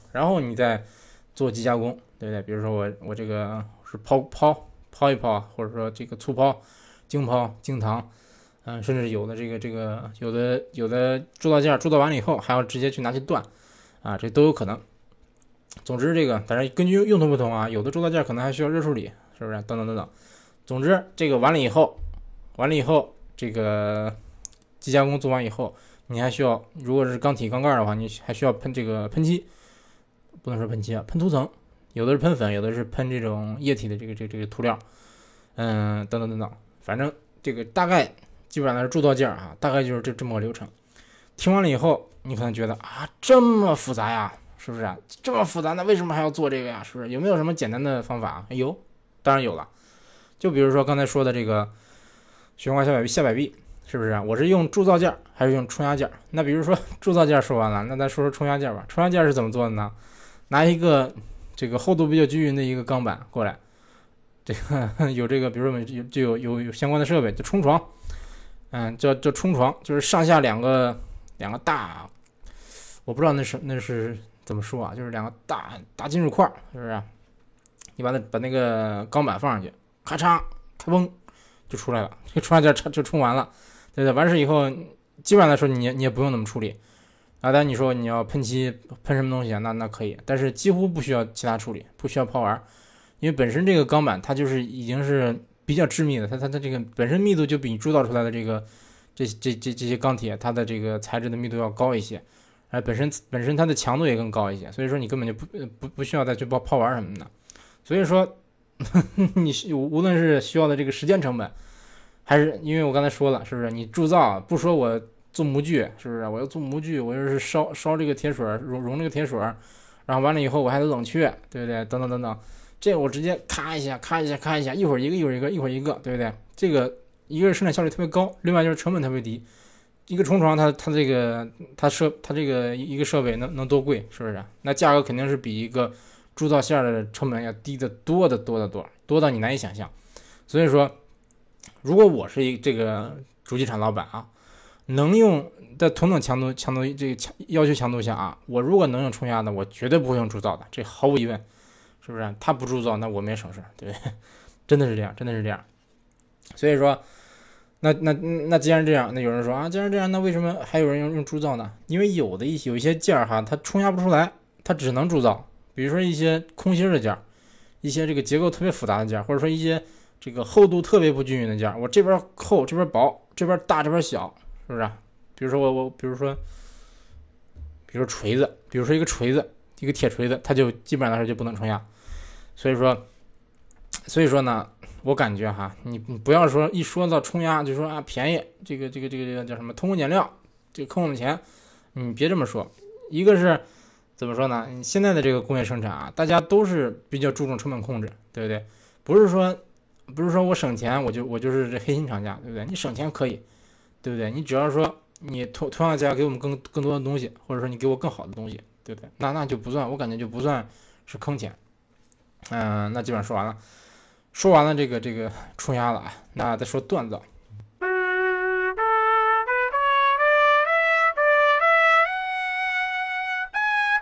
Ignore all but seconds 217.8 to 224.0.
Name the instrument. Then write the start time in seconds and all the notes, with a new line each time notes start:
trumpet
217.81 F#4
218.77 A4
219.46 B4
219.72 C#5
220.17 D5
220.65 E5
221.16 D5
221.60 E5
222.05 F#5
223.53 G#5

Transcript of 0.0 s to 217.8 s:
然后你再做机加工，对不对？比如说我我这个是抛抛抛一抛，或者说这个粗抛、精抛、精糖，嗯，甚至有的这个这个有的有的铸造件铸造完了以后还要直接去拿去锻啊，这都有可能。总之，这个但是根据用途不同啊，有的铸造件可能还需要热处理，是不是？等等等等。总之，这个完了以后，完了以后，这个机加工做完以后，你还需要，如果是钢体钢盖的话，你还需要喷这个喷漆，不能说喷漆啊，喷涂层。有的是喷粉，有的是喷这种液体的这个这这个涂料，嗯，等等等等。反正这个大概基本上是铸造件啊，大概就是这这么个流程。听完了以后，你可能觉得啊，这么复杂呀？是不是？这么复杂，那为什么还要做这个呀？是不是？有没有什么简单的方法？有，当然有了。就比如说刚才说的这个悬挂下摆臂下摆臂，是不是？我是用铸造件还是用冲压件？那比如说 铸造件说完了，那咱说说冲压件吧。冲压件是怎么做的呢？拿一个这个厚度比较均匀的一个钢板过来，这个 有这个，比如说我们有就有有有相关的设备，就冲床，嗯，叫叫冲床，就是上下两个两个大，我不知道那是那是。怎么说啊？就是两个大大金属块，是不是？你把那把那个钢板放上去，咔嚓，开崩就出来了。这冲压件就冲完了，对对？完事以后，基本上来说，你你也不用怎么处理啊。但你说你要喷漆喷什么东西啊？那那可以，但是几乎不需要其他处理，不需要抛丸，因为本身这个钢板它就是已经是比较致密的，它它它这个本身密度就比你铸造出来的这个这这这这些钢铁它的这个材质的密度要高一些。哎，本身本身它的强度也更高一些，所以说你根本就不不不需要再去泡泡玩什么的。所以说，你无论是需要的这个时间成本，还是因为我刚才说了，是不是？你铸造不说我做模具，是不是？我要做模具，我又是烧烧这个铁水，熔熔这个铁水，然后完了以后我还得冷却，对不对？等等等等，这我直接咔一下，咔一下，咔一下，一会儿一个，一会儿一个，一会儿一个，对不对？这个一个是生产效率特别高，另外就是成本特别低。一个冲床，它它这个它设它这个一个设备能能多贵，是不是？那价格肯定是比一个铸造线的成本要低得多的多的多，多到你难以想象。所以说，如果我是一这个主机厂老板啊，能用在同等强度强度这个强要求强度下啊，我如果能用冲压的，我绝对不会用铸造的，这毫无疑问，是不是？他不铸造，那我们也省事，对不对？真的是这样，真的是这样。所以说。那那那既然这样，那有人说啊，既然这样，那为什么还有人用用铸造呢？因为有的一些有一些件儿哈，它冲压不出来，它只能铸造。比如说一些空心的件儿，一些这个结构特别复杂的件儿，或者说一些这个厚度特别不均匀的件儿，我这边厚，这边薄，这边大，这边小，是不是？比如说我我比如说，比如锤子，比如说一个锤子，一个铁锤子，它就基本上来说就不能冲压。所以说，所以说呢。我感觉哈，你你不要说一说到冲压就说啊便宜，这个这个这个这个叫什么偷工减料，这坑我们钱，你别这么说。一个是怎么说呢？你现在的这个工业生产啊，大家都是比较注重成本控制，对不对？不是说不是说我省钱我就我就是这黑心厂家，对不对？你省钱可以，对不对？你只要说你同同样价给我们更更多的东西，或者说你给我更好的东西，对不对？那那就不算，我感觉就不算是坑钱。嗯，那基本上说完了。说完了这个这个冲压了啊，那再说锻造。